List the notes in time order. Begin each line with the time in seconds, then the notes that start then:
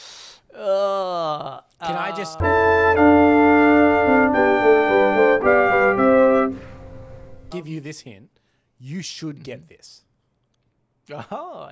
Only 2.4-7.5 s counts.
2.40 C#4 E4 A4 A5
2.94 D4 F5
4.06 C4
4.33 B3 G4 G5
4.61 A3 A4
4.87 G3 B4
5.14 A3 C5
5.42 B3 G4 D5 F5
5.69 G3 B4
5.95 C4 C5 E5